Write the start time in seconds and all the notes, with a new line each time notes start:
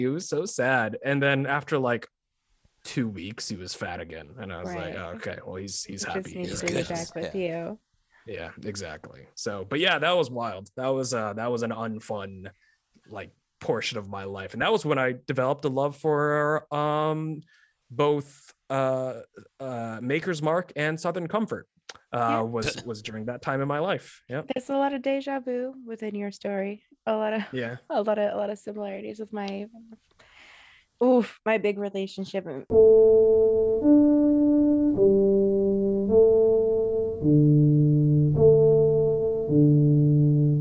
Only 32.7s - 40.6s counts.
32.70 A3
33.81 D4
34.95 G3
36.08 A3
37.21 D3
38.36 A3
39.48 D3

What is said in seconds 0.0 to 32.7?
He was so sad. And then after like two weeks, he was fat again. And I was like, oh, okay, well, he's he's Just happy. needs He's to be good. back with Yeah. you. Yeah, exactly. So, but yeah, that was wild. That was uh that was an unfun like portion of my life. And that was when I developed a love for um both uh uh Maker's Mark and Southern Comfort. Uh Yeah. was was during that time in my life. Yep. There's a lot of deja vu within your story. A lot of Yeah. a lot of a lot of similarities with my oof my big relationship